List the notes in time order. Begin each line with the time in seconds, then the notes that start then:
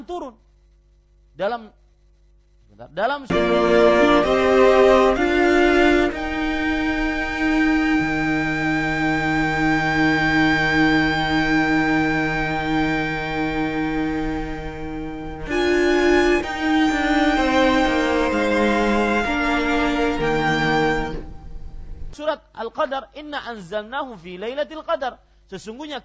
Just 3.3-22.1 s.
3.30 A#3 F4 D5
4.00 D4
4.23 C4 G4 C5 D#5
5.15 D4 F4 A#4 F5
6.11 D#4 G5
7.99 D#3
15.46 D4 F4 G#5
16.42 D#4 G5
16.91 D4
17.35 C4 C5
17.86 A#3
18.31 G#3 F5
19.24 A#3 D4 A#4
20.19 D#3 A#3 G5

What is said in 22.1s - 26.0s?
surat Al-Qadar inna anzalnahu fi lailatul qadar sesungguhnya